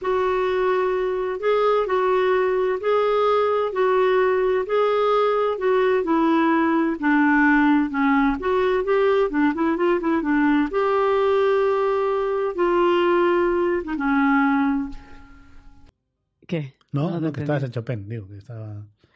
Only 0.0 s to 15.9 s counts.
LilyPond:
\new Staff \with { instrumentName = "clarinet" } { \time 4/4 \tempo 4 = 129 fis'2. gis'4 | fis'2 gis'2 | fis'2 gis'2 | fis'4 e'2 d'4~ |
d'4 cis'4 fis'4 g'4 | d'8 e'8 f'8 e'8 d'4 g'4~ | g'2. f'4~ | f'4.~ f'16 dis'16 cis'2 | }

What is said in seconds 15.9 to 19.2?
¿Qué? No, no, que estabas en. Chopin, digo, que estaba...